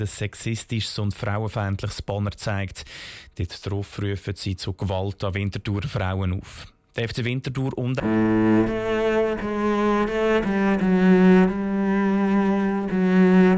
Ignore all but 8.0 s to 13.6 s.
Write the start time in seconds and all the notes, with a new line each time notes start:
8.02 A2
8.67 A3
9.41 G#3
10.07 A3
10.44 G3
10.80 F#3
11.48 G3
12.90 F#3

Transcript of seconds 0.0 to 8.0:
ein sexistisches und frauenfeindliches Banner gezeigt. Dort rufen sie zu Gewalt an Winterthur Frauen auf. Der FC Winterthur und